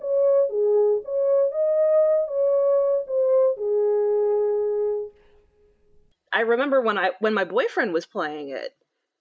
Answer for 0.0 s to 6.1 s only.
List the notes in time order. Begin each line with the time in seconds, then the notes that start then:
0.00 C#5
0.49 G#4
1.04 C#5
1.51 D#5
2.27 C#5
3.07 C5
3.57 G#4